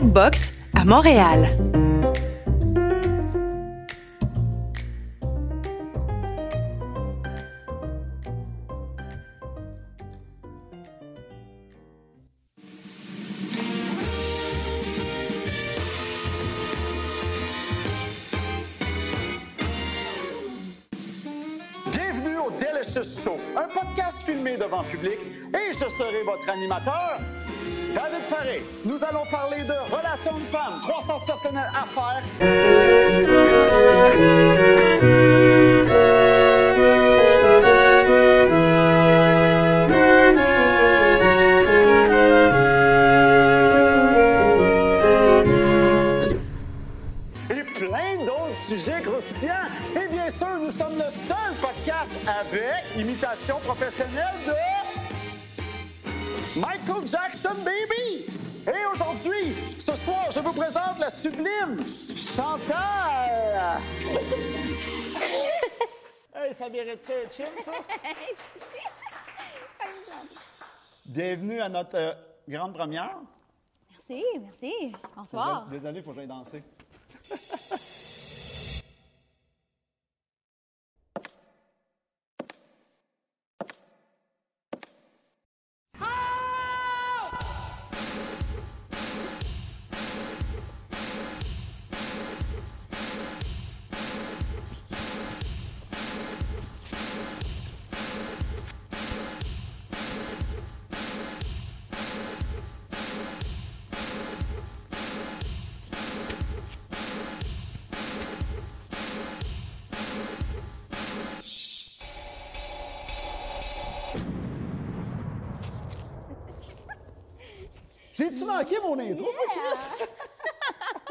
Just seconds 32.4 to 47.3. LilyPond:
<<
  \new Staff \with { instrumentName = "clarinet" } { \time 4/4 \tempo 4 = 138 cis''2 dis''2 | cis''2 b'2 | e''2 dis''4. e''8 | fis''4 dis''4 e''2~ |
e''4~ e''16 fis''4 gis''4.~ gis''16~ | gis''16 ais''4 gis''4 fis''8 f''4~ f''16~ | f''1 | dis''2 cis''2 | }
  \new Staff \with { instrumentName = "violin" } { \time 4/4 ais'2 fis'4 b'4~ | b'4 ais'4 fis'2 | cis''2 b'2 | cis''4 b'2.~ |
b'4~ b'16 c''4 cis''4.~ cis''16~ | cis''4.~ cis''16 ais'8 c''4 gis'8.~ | gis'2. ais'4~ | ais'4 gis'8 fis'8 f'2 | }
  \new Staff \with { instrumentName = "cello" } { \time 4/4 fis'2 dis'8 cis'8 b4 | gis'4 fis'8 e'8 dis'2 | fis'2. gis'4 | fis'2 gis'2~ |
gis'4~ gis'16 fis'4 f'4.~ f'16~ | f'16 fis'4 f'8 cis'8 dis'4 cis'8.~ | cis'1~ | cis'4 c'4 gis2 | }
  \new Staff \with { instrumentName = "tuba" } { \time 4/4 fis8 gis8 ais8 fis8 b8 ais8 gis8 fis8 | e4 fis4 b,2 | ais2 b4 ais8 gis8 | ais4 b4 e2~ |
e4~ e16 dis'4 cis'8 b8 ais8 gis16~ | gis16 fis4 gis2 cis8.~ | cis2 cis'8 c'8 ais8 gis8 | fis4 gis4 cis2 | }
>>